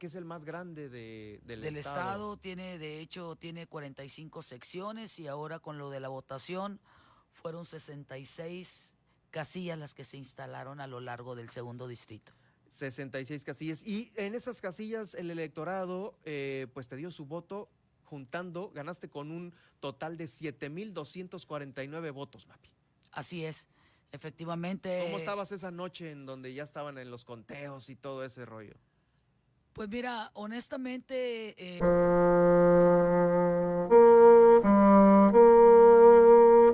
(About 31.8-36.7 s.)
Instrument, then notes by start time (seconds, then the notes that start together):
bassoon
31.80 F3
33.89 A#3
34.63 G3
35.32 A#3